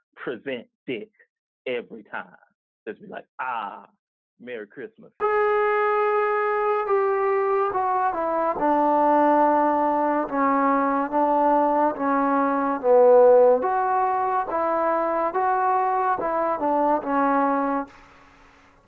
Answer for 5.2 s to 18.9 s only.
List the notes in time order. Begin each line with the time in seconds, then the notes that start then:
5.20 G#4
6.86 G4
7.73 F#4
8.13 E4
8.58 D4
10.28 C#4
11.10 D4
11.96 C#4
12.80 B3
13.61 F#4
14.50 E4
15.33 F#4
16.20 E4
16.59 D4
17.02 C#4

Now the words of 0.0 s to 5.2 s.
present dick every time. Just be like, ah, Merry Christmas.